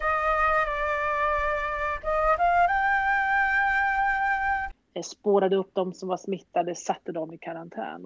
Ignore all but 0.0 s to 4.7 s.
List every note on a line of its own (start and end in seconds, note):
0.00 0.65 D#5
0.65 2.00 D5
2.03 2.36 D#5
2.38 2.67 F5
2.67 4.69 G5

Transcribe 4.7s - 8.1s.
eh, spårade upp de som var smittade, satte dem i karantän.